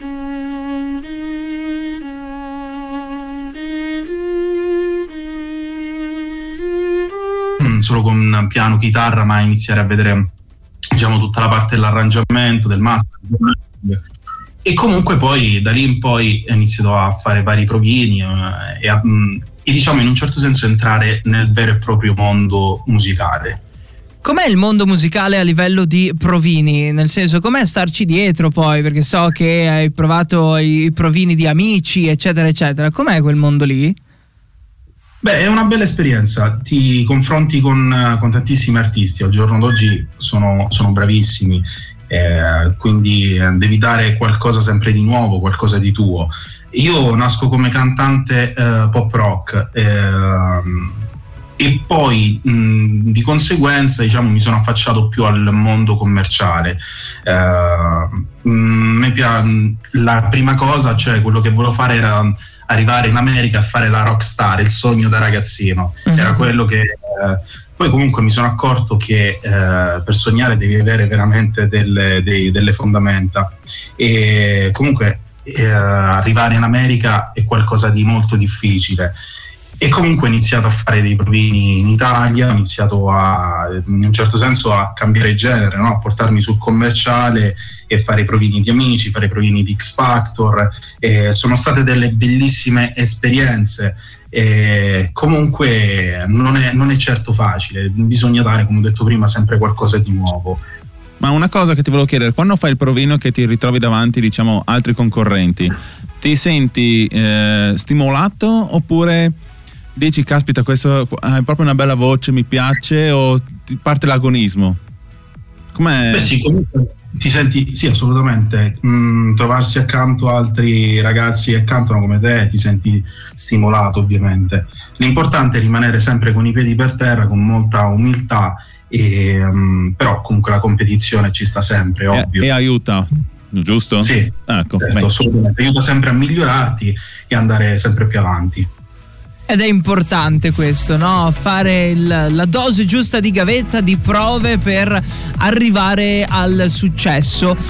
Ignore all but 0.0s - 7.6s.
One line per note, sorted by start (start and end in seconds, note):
0.00 1.02 C#4
1.03 2.01 D#4
2.01 3.53 C#4
3.54 4.05 D#4
4.06 5.08 F4
5.08 6.58 D#4
6.58 7.09 F4
7.10 7.59 G4